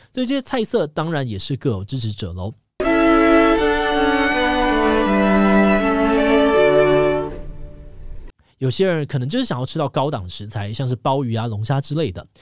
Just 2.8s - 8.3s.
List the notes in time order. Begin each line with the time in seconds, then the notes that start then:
2.80 C#4 E4 A4 E5
3.57 D4 F#5
3.94 C#4
4.32 B3 B4
4.69 A3
5.05 G3 E5
5.79 A3 C#4 A4
6.16 D5
6.54 D3 F#4